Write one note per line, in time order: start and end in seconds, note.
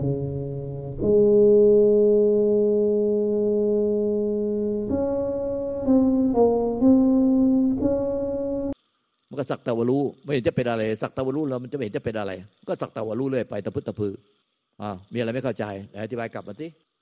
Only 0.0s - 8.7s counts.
0.00 0.97 C#3
1.02 4.89 G#3
4.89 5.85 C#4
5.85 6.33 C4
6.33 6.80 A#3
6.80 7.77 C4
7.80 8.73 C#4